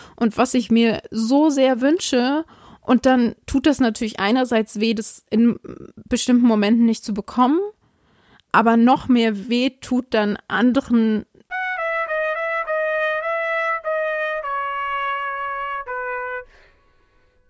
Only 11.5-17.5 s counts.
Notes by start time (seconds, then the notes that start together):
11.50 F#5
11.77 E5
12.07 D#5
12.35 E5
12.66 D#5
13.21 E5
13.84 D#5
14.43 C#5
15.86 B4